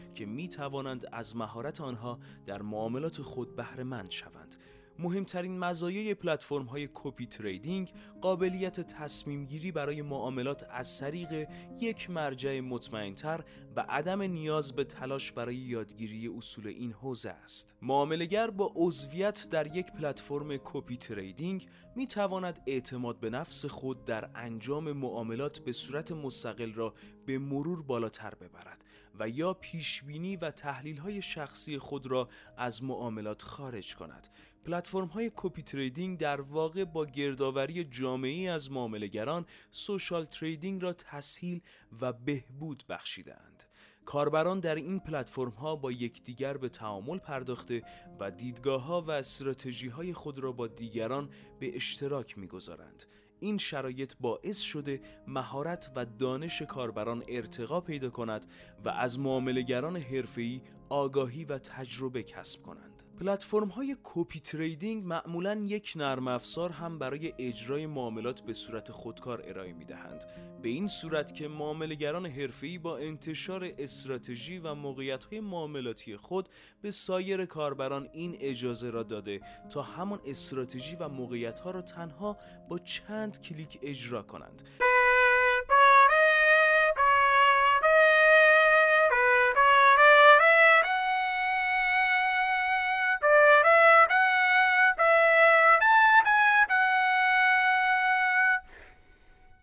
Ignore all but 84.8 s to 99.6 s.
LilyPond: \new Staff \with { instrumentName = "trumpet" } { \time 4/4 \tempo 4 = 139 b'2 cis''4 dis''4~ | dis''4 cis''2 dis''4~ | dis''2 b'4 cis''4 | d''4 e''4 fis''2~ |
fis''2.~ fis''8 d''8~ | d''8 e''4 fis''2 e''8~ | e''4. a''4 gis''4 fis''8~ | fis''1 | }